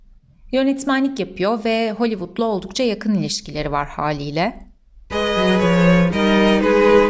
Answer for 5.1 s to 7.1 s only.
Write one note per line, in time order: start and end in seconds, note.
5.10 5.36 G#3
5.10 6.10 G#4
5.10 6.10 B4
5.10 5.59 D#5
5.36 5.61 F#3
5.59 6.12 F3
5.59 6.09 C#5
6.10 6.61 G3
6.10 7.10 D#4
6.10 6.62 A#4
6.10 6.60 D#5
6.60 7.10 G#3
6.60 7.10 G#4
6.60 7.10 B4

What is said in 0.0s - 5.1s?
Yönetmenlik yapıyor ve Hollywood'la oldukça yakın ilişkileri var haliyle.